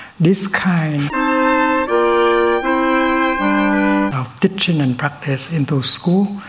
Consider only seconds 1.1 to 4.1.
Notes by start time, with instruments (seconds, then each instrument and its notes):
1.10 bassoon C4, clarinet D#4, trumpet C5, violin A5
1.86 bassoon A#3, clarinet F4, trumpet D5, violin G5
2.61 bassoon C4, clarinet E4, trumpet C5
3.37 bassoon G3, clarinet D4
3.71 trumpet B4